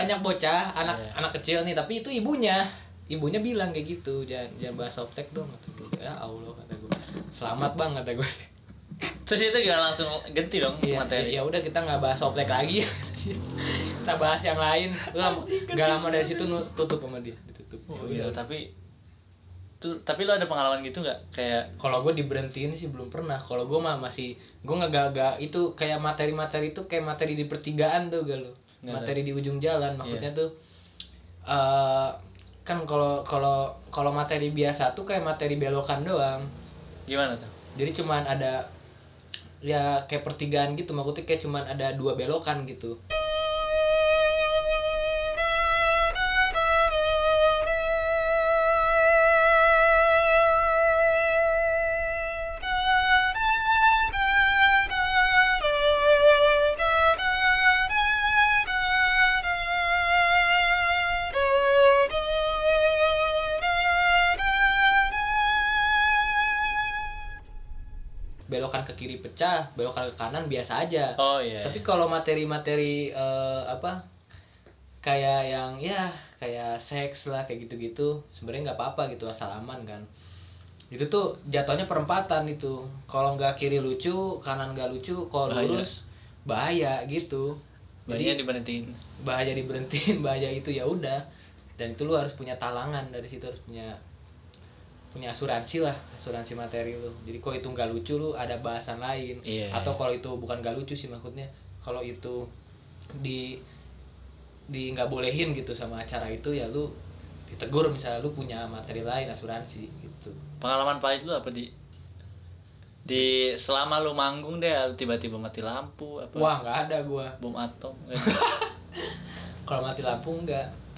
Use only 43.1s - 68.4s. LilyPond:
\new Staff \with { instrumentName = "violin" } { \time 4/4 \tempo 4 = 79 dis''2. e''4 | fis''8 e''8 dis''4 e''2~ | e''1~ | e''8 fis''4 a''4 g''4 fis''8~ |
fis''8 d''4. e''8 fis''4 gis''8~ | gis''8 fis''4 f''2~ f''8 | cis''4 dis''2 f''4 | g''4 gis''2. | }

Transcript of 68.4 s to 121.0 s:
Belokan ke kiri pecah, belokan ke kanan biasa aja. Oh iya. Tapi kalau materi-materi eh, apa kayak yang ya kayak seks lah kayak gitu-gitu sebenarnya nggak apa-apa gitu asal aman kan itu tuh jatuhnya perempatan itu. Kalau nggak kiri lucu kanan nggak lucu kalau Bahaya. lurus bahaya gitu. Banyak jadi diberhentiin. bahaya diberhentiin bahaya itu ya udah. Dan itu lu harus punya talangan dari situ harus punya punya asuransi lah asuransi materi lu. Jadi kalau itu nggak lucu lu ada bahasan lain. Iya, atau kalau itu bukan nggak lucu sih maksudnya kalau itu di di nggak bolehin gitu sama acara itu ya lu ditegur misalnya lu punya materi lain asuransi gitu. Pengalaman pahit lu apa di? Di selama lu manggung deh tiba-tiba mati lampu apa? Wah nggak ada gua. Bom atom kalau mati lampu nggak.